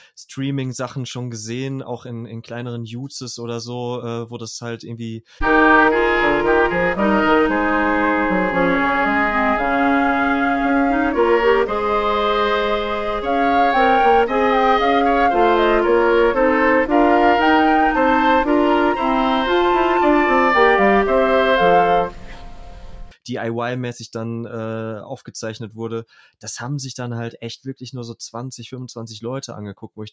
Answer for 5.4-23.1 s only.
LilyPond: <<
  \new Staff \with { instrumentName = "flute" } { \time 4/4 \tempo 4 = 115 ais'2. dis''4 | c''2 cis''4 dis''4 | f''2. cis''4 | dis''2. f''4 |
g''4 gis''8 g''8 f''4. dis''8 | cis''4 c''4 f''4 g''4 | a''4 ais''2 a''4~ | a''4 g''8 f''8 e''4 f''4 | }
  \new Staff \with { instrumentName = "oboe" } { \time 4/4 g'4 gis'4 g'8 gis'8 ais'4 | gis'1~ | gis'2. ais'4 | c''2. cis''4~ |
cis''4 dis''4. cis''8 c''4 | ais'4 a'4 ais'2 | c''4 ais'4 c''2 | d''2 c''2 | }
  \new Staff \with { instrumentName = "clarinet" } { \time 4/4 dis'4 f'2 dis'4~ | dis'2 cis'4. c'8 | cis'2~ cis'8 dis'8 f'8 g'8 | gis'1 |
ais'4 gis'2 f'4~ | f'4 dis'4 f'4 dis'4~ | dis'4 f'4 c'4 f'4~ | f'4 g'2 a'4 | }
  \new Staff \with { instrumentName = "bassoon" } { \time 4/4 dis4. d8 dis8 f8 g8 dis8 | gis4. fis8 f8 cis8 gis4 | cis2 cis'4 ais4 | gis2. cis'4 |
c'8 ais8 c'4 cis'4 a4 | ais4 c'4 d'4 dis'4 | c'4 d'4 e'4 f'8 e'8 | d'8 c'8 ais8 g8 c'4 f4 | }
>>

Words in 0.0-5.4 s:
Streaming-Sachen schon gesehen, auch in, in kleineren Uses oder so, äh, wo das halt irgendwie